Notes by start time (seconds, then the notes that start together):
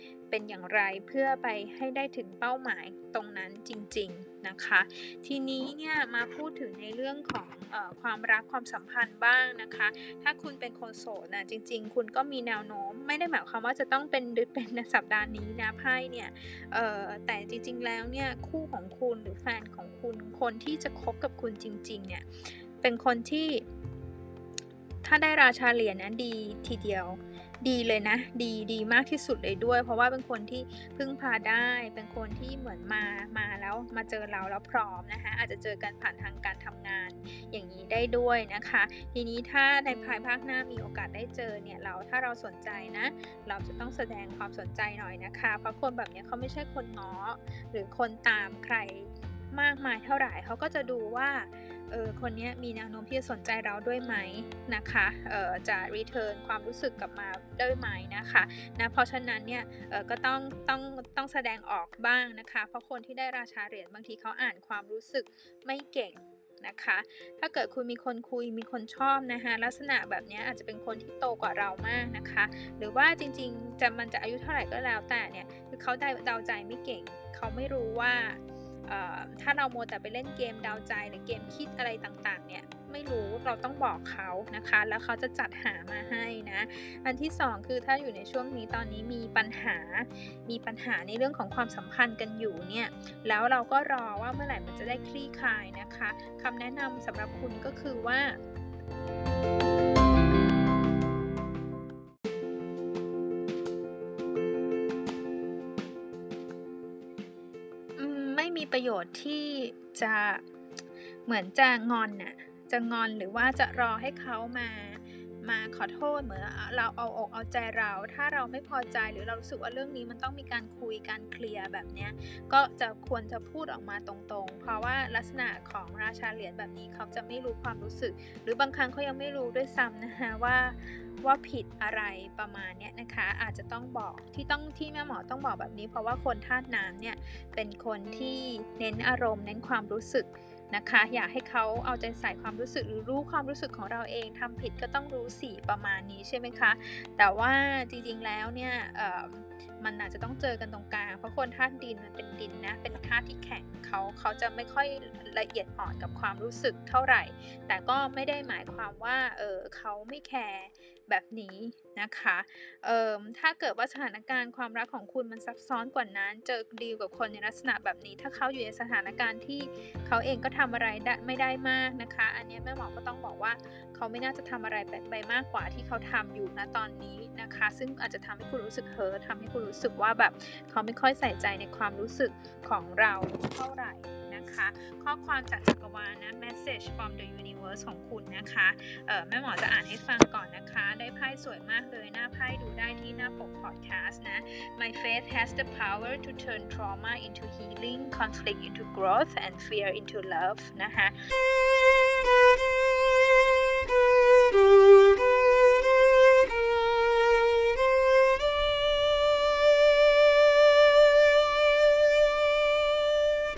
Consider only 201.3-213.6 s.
201.30 C5
202.24 B4
202.56 C5
203.88 B4
204.52 G4
205.17 B4
205.82 C5
206.49 A#4
207.75 C5
208.39 D5